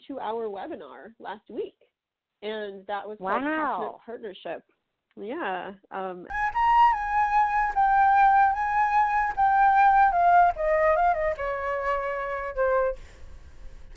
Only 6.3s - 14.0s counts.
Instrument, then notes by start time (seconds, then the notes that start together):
flute
6.30 G#5
6.54 A#5
6.92 G#5
7.74 G5
8.52 G#5
9.36 G5
10.11 F5
10.56 D#5
10.96 F5
11.14 D#5
11.37 C#5
12.55 C5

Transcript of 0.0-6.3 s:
two-hour webinar last week, and that was called wow. Passionate Partnership. Yeah, um,